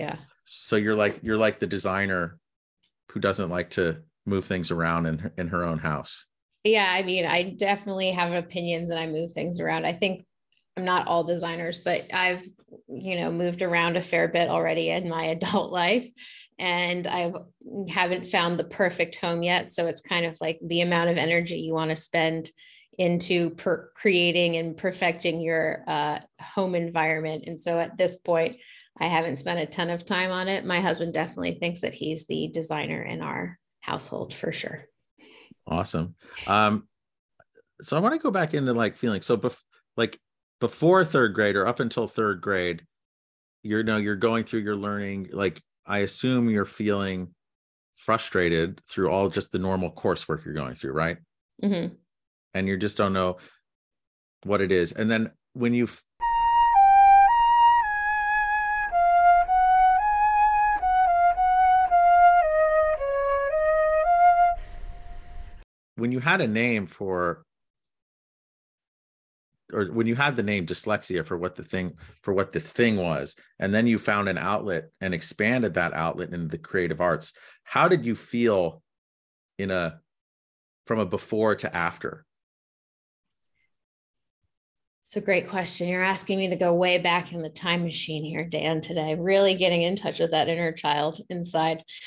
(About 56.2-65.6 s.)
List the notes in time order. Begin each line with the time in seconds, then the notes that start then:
56.20 A#5
56.74 G5
57.27 A#5
57.82 G#5
58.90 F5
59.45 F#5
59.97 G#5
60.80 F#5
61.06 F5
61.34 F#5
61.89 F5
62.42 D#5
62.97 C#5
63.50 D#5
64.03 F5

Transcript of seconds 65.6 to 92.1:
when you had a name for or when you had the name dyslexia for what the thing for what the thing was and then you found an outlet and expanded that outlet into the creative arts how did you feel in a from a before to after it's a great question. You're asking me to go way back in the time machine here, Dan, today, really getting in touch with that inner child inside.